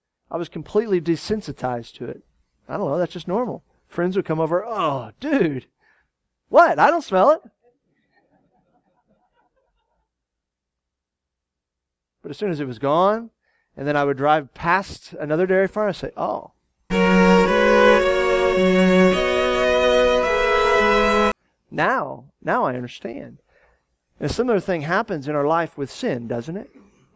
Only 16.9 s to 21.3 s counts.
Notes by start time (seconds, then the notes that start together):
16.90 F#3 F#4 A#4 C#5
17.46 G#3 B4
18.00 A#3 C#5
18.56 F#3
19.12 B3 D#5
19.67 B4
20.23 A#3 G#4 E5
20.78 G#3